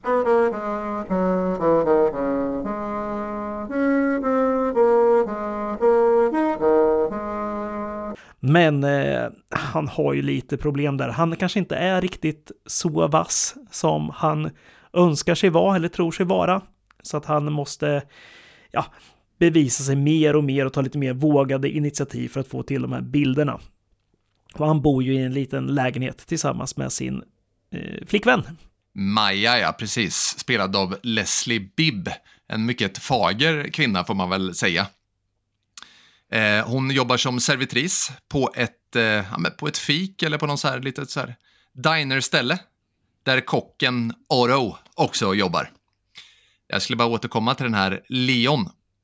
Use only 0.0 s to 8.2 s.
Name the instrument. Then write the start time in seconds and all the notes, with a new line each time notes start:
bassoon
0.04 B3
0.24 A#3
0.51 G#3
1.09 F#3
1.59 E3
1.84 D#3
2.11 C#3
2.63 G#3
3.68 C#4
4.21 C4
4.73 A#3
5.25 G#3
5.79 A#3
6.31 D#4
6.59 D#3
7.09 G#3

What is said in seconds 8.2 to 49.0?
Men eh, han har ju lite problem där. Han kanske inte är riktigt så vass som han önskar sig vara eller tror sig vara. Så att han måste, ja, bevisa sig mer och mer och ta lite mer vågade initiativ för att få till de här bilderna. Och han bor ju i en liten lägenhet tillsammans med sin eh, flickvän. Maja, ja, precis. Spelad av Leslie Bibb. En mycket fager kvinna får man väl säga. Eh, hon jobbar som servitris på ett, eh, ja, på ett fik eller på någon så här litet så här dinerställe. Där kocken Oro också jobbar. Jag skulle bara återkomma till den här Leon.